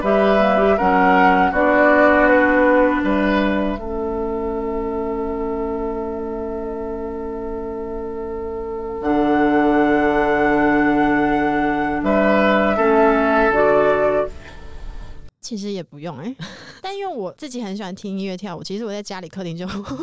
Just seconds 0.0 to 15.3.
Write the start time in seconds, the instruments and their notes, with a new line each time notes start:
0.00 bassoon G3, clarinet G4, oboe B4, flute E5
0.39 clarinet A#3
0.58 clarinet G4
0.77 bassoon F#3, clarinet C#4, oboe A#4, flute F#5
1.51 bassoon B3, clarinet D4, oboe F#4, flute D5
2.28 flute B4
3.02 bassoon G3, oboe B4, flute E5
3.76 bassoon A3, clarinet C#4, oboe A4
9.01 bassoon D3, clarinet D4, flute F#5
12.03 bassoon G3, oboe B4, flute E5
12.76 bassoon A3, clarinet C#4, oboe A4
13.49 bassoon D3, clarinet F#4, flute D5